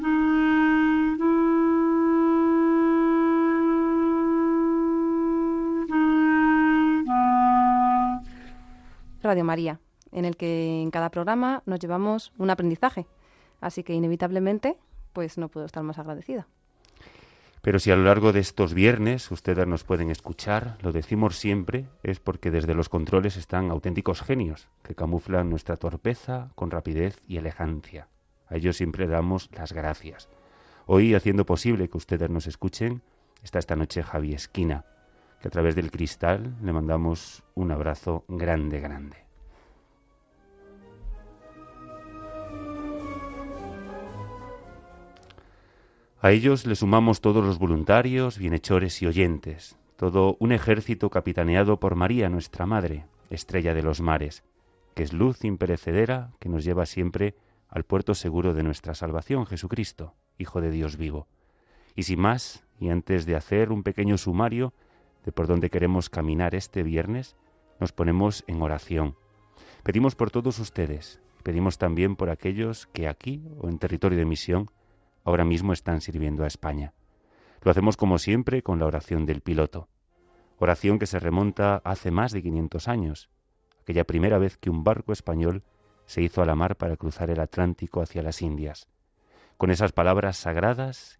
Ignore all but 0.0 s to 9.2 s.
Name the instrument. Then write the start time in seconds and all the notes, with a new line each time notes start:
clarinet
0.00 D#4
1.17 E4
5.88 D#4
7.04 B3